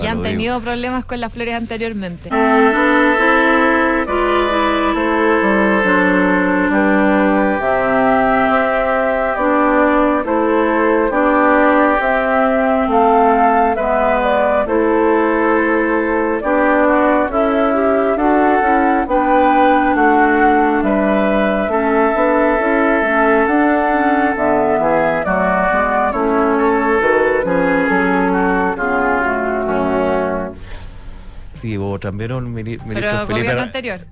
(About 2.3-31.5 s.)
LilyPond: <<
  \new Staff \with { instrumentName = "flute" } { \time 4/4 \tempo 4 = 68 e''2 d''4 c''4~ | c''4 b'4 e''2 | d''4 c''4 d''4 e''4 | f''4 e''8 d''8 c''2 |
d''4 e''4 fis''4 g''4 | fis''4 e''2. | fis''4 e''4 d''4 cis''4 | b'4 a'4 gis'8 fis'4. | }
  \new Staff \with { instrumentName = "oboe" } { \time 4/4 a'2 b'4 a'4~ | a'4 g'2.~ | g'4 a'4 g'2 | a'4 b'4 a'2 |
g'8 fis'8 e'4 a'4 b'4 | fis'4 b'4 a'2~ | a'4. gis'8 fis'4 e'8 a'8~ | a'8 gis'4 fis'8 f'4 cis'4 | }
  \new Staff \with { instrumentName = "clarinet" } { \time 4/4 c'8 d'8 e'4 f'8 e'4. | d'2 c'2 | d'4 e'4 d'4 c'4~ | c'4 b4 e'2 |
d'4 a'8 g'8 fis'8 e'8 d'4~ | d'2 cis'8 d'8 e'8 cis'8 | d'8 cis'8 b4 a8 b8 cis'4 | fis'8 cis'4. b8 a4. | }
  \new Staff \with { instrumentName = "bassoon" } { \time 4/4 a8 b8 c'4 gis4 a8 g8 | fis4 g4 c4 c'4 | b4 a4 b4 c'4 | a4 gis4 a2 |
b4 cis'4 d'8 cis'8 b4 | a4 g4 a8 b8 cis'8 a8 | d'4 d8 e8 fis8 gis8 a4 | dis8 f8 fis4 cis4 fis,4 | }
>>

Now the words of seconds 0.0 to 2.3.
Y ah, han digo. tenido problemas con las flores anteriormente.